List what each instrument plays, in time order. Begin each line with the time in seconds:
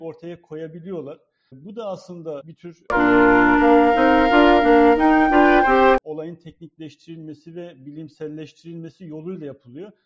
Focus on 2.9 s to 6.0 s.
2.90 bassoon A#2, clarinet D4, oboe F4, flute A#4
3.57 bassoon A#3, oboe A#4, flute F5
3.93 bassoon C4, clarinet D#4
4.30 bassoon D4, clarinet F4
4.61 bassoon A#3, clarinet D4
4.96 clarinet D#4, bassoon D#4, flute G5
5.29 bassoon D4, clarinet F4, oboe B4
5.62 bassoon C4, clarinet G4, oboe C5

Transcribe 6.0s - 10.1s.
olayın teknikleştirilmesi ve bilimselleştirilmesi yoluyla yapılıyor.